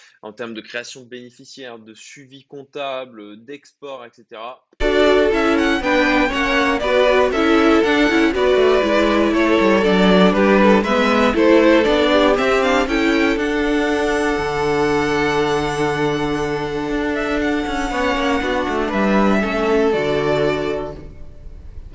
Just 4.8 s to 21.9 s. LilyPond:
<<
  \new Staff \with { instrumentName = "violin" } { \time 4/4 \tempo 4 = 119 d''4 e''8 fis''8 g''4 fis''4 | d''4 e''4 fis''4 d''4~ | d''4 cis''4 d''4 b'4 | e''4 c''4 d''4 e''8 f''8 |
g''4 fis''2.~ | fis''1~ | fis''8 e''8 fis''2. | e''2 d''2 | }
  \new Staff \with { instrumentName = "violin" } { \time 4/4 a'2 b'4 cis''4 | b'4 a'2 b'4~ | b'4 a'2 g'8 a'8 | b'4 a'4. g'4. |
a'1~ | a'1~ | a'2 cis''4 fis'4 | b'4 a'2. | }
  \new Staff \with { instrumentName = "viola" } { \time 4/4 fis'4 e'4 d'4 cis'4 | fis'4 e'4 d'8 e'8 fis'4 | e'2 d'2 | b4 e'4 d'4 c'8 d'8 |
e'4 d'2.~ | d'1~ | d'2 cis'4 d'4~ | d'4 cis'4 fis'2 | }
  \new Staff \with { instrumentName = "cello" } { \time 4/4 d'4 cis'4 b4 ais4 | b4 cis'4 d'8 cis'8 b8 a8 | gis4 a8 g8 fis4 g4 | gis4 a4 b4 c'4 |
cis'4 d'2 d4~ | d1 | d'4. cis'8 b8 ais8 b8 a8 | g4 a4 d2 | }
>>